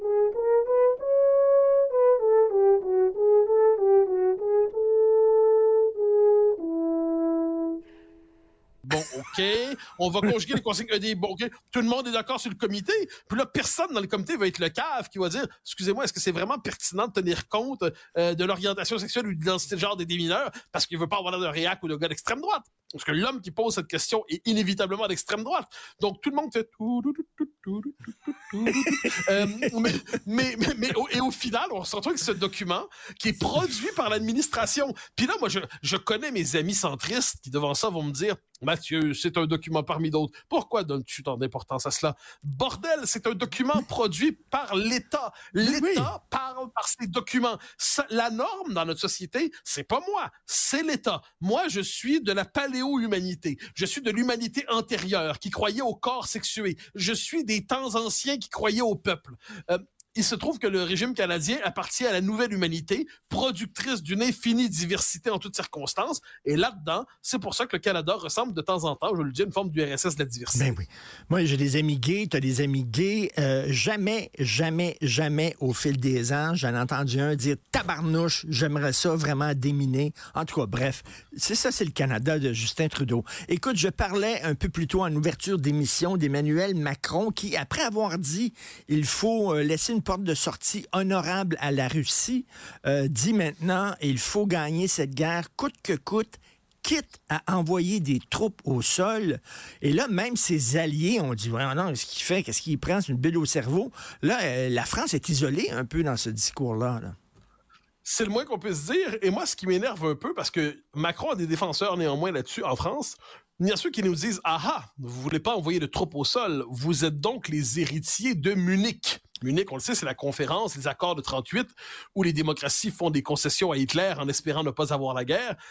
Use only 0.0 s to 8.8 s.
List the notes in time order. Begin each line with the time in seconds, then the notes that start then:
0.00 G#4
0.34 A#4
0.66 B4
0.99 C#5
1.90 B4
2.19 A4
2.49 G4
2.81 F#4
3.14 G#4
3.46 A4
3.77 G4
4.06 F#4
4.38 G#4
4.73 A4
5.94 G#4
6.58 E4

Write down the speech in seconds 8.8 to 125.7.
Bon, OK. On va conjuguer les consignes EDI. Bon, OK. Tout le monde est d'accord sur le comité. Puis là, personne dans le comité va être le cave qui va dire, excusez-moi, est-ce que c'est vraiment pertinent de tenir compte euh, de l'orientation sexuelle ou de l'identité de genre des démineurs parce qu'il veut pas avoir de réac ou de gars d'extrême droite. Parce que l'homme qui pose cette question est inévitablement d'extrême droite. Donc tout le monde fait euh, mais, mais, mais, et au final, on se retrouve avec ce document qui est produit par l'administration. Puis là, moi, je, je connais mes amis centristes qui devant ça vont me dire Mathieu, c'est un document parmi d'autres. Pourquoi donnes-tu tant d'importance à cela? Bordel, c'est un document produit par l'État. L'État parle par ses documents. la norme dans notre société, c'est pas moi, c'est l'État. Moi, je suis de la paléo-humanité. Je suis de l'humanité antérieure qui croyait au corps sexué. Je suis des temps anciens qui croyaient au peuple. Euh, il se trouve que le régime canadien appartient à la nouvelle humanité, productrice d'une infinie diversité en toutes circonstances. Et là-dedans, c'est pour ça que le Canada ressemble de temps en temps, je le dis, une forme du RSS de la diversité. Ben oui. Moi, j'ai des amis gays, tu as des amis gays. Euh, jamais, jamais, jamais, au fil des ans, j'en ai entendu un dire tabarnouche, j'aimerais ça vraiment déminer. En tout cas, bref, c'est ça, c'est le Canada de Justin Trudeau. Écoute, je parlais un peu plus tôt en ouverture d'émission d'Emmanuel Macron qui, après avoir dit il faut euh, laisser une porte de sortie honorable à la Russie, euh, dit maintenant il faut gagner cette guerre coûte que coûte quitte à envoyer des troupes au sol. Et là, même ses alliés ont dit, ouais, non, ce qu'il fait, qu'est-ce qu'il prend, c'est une bulle au cerveau. Là, euh, la France est isolée un peu dans ce discours-là. C'est le moins qu'on puisse dire. Et moi, ce qui m'énerve un peu, parce que Macron a des défenseurs néanmoins là-dessus en France, il y a ceux qui nous disent, ah ah, vous voulez pas envoyer de troupes au sol, vous êtes donc les héritiers de Munich. Munich, on le sait, c'est la conférence, les accords de 38, où les démocraties font des concessions à Hitler en espérant ne pas avoir la guerre,